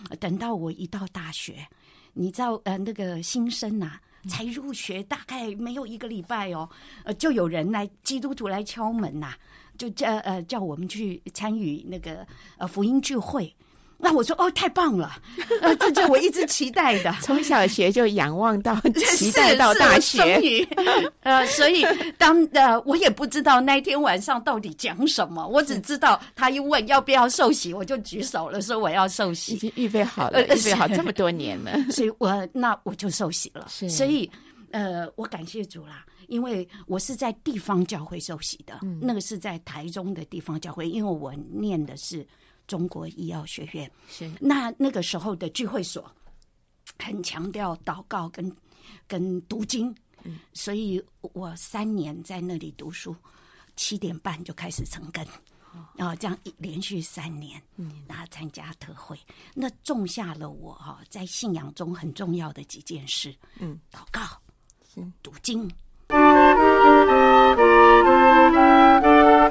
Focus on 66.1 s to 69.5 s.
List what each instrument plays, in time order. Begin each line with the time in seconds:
66.10 bassoon D4, clarinet F#4, oboe D5, flute A5
66.34 oboe C5
66.55 bassoon D#4, clarinet G4, oboe A#4, flute A#5
66.82 bassoon D4
67.06 bassoon C4, oboe D#5, flute A5
67.55 bassoon A#3, clarinet F4, oboe D5, flute A#5
68.02 bassoon C4, oboe C5, flute A5
68.28 clarinet E4
68.52 bassoon C#4, oboe E5, flute G5
69.00 bassoon D4, clarinet A4, oboe D5, flute F#5
69.24 oboe A4